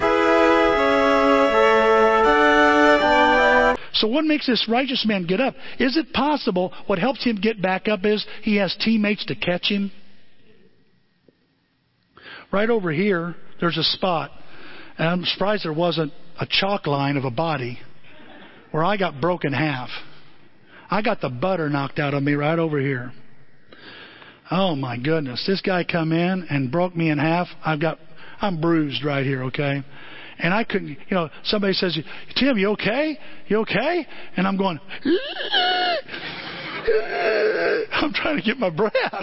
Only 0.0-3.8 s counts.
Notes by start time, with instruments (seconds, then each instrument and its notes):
0.00 cello E4, trombone G#4, violin B4, clarinet E5
0.75 cello C#4, violin C#5
1.49 cello A3, trombone A4
2.23 cello D4, violin D5, clarinet F#5
2.99 cello B3, trombone D4, clarinet G5
3.37 trombone E4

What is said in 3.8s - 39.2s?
So what makes this righteous man get up? Is it possible what helps him get back up is he has teammates to catch him? Right over here, there's a spot. And I'm surprised there wasn't a chalk line of a body where I got broken half. I got the butter knocked out of me right over here. Oh my goodness. This guy come in and broke me in half. I've got, I'm bruised right here, okay? And I couldn't, you know, somebody says, Tim, you okay? You okay? And I'm going, I'm trying to get my breath,